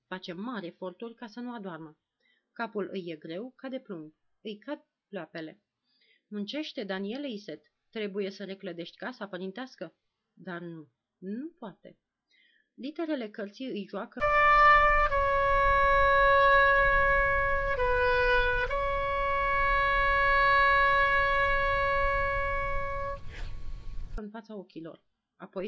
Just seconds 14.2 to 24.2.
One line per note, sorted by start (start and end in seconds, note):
14.20 15.10 D5
15.10 17.77 C#5
17.77 18.67 B4
18.69 23.16 C#5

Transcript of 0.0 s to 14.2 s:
face mari eforturi ca să nu adoarmă. Capul îi e greu ca de plumb. Îi cad pleoapele. Muncește, Daniele Iset. Trebuie să reclădești casa părintească. Dar nu, nu poate. Literele cărții îi joacă